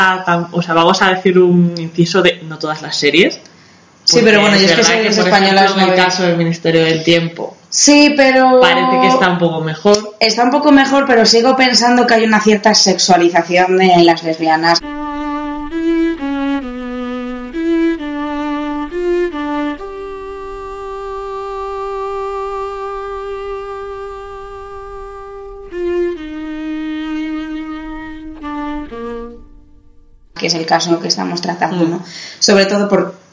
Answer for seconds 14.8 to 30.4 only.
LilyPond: \new Staff \with { instrumentName = "viola" } { \time 4/4 \tempo 4 = 132 d'2 e'4 cis'4 | b2 e'4 d'4~ | d'4 f'4 d'4 g'4~ | g'1~ |
g'1~ | g'1 | f'4 dis'2.~ | dis'2 d'4 ais4 | }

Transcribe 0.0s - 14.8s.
a o sea, vamos a decir un inciso de no todas las series. Sí, pero bueno, yo es que series españolas ejemplo, en no el veo. caso del Ministerio del Tiempo sí, pero. parece que está un poco mejor. Está un poco mejor, pero sigo pensando que hay una cierta sexualización de las lesbianas,